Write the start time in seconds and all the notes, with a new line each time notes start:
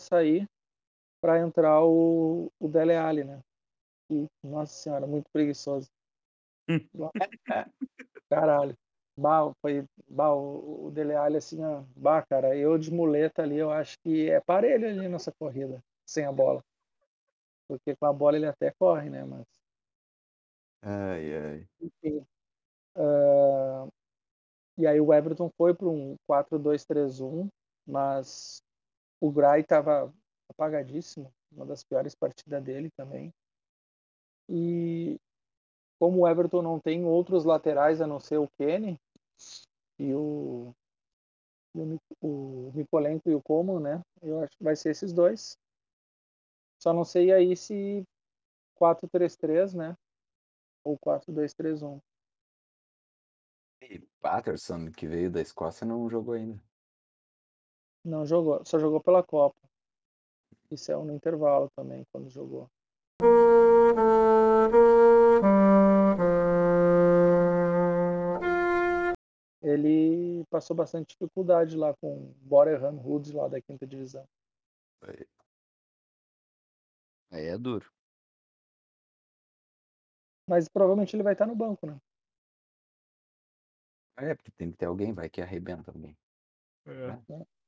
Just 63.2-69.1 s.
63.20 A#3
63.95 A3
64.71 A#3
65.41 G3
66.17 F3
68.40 F4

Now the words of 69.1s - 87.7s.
Ele passou bastante dificuldade lá com o Boreham Woods lá da quinta divisão. Aí, Aí é duro. Mas provavelmente ele vai estar no banco, né? É, porque tem que ter alguém, vai que arrebenta alguém.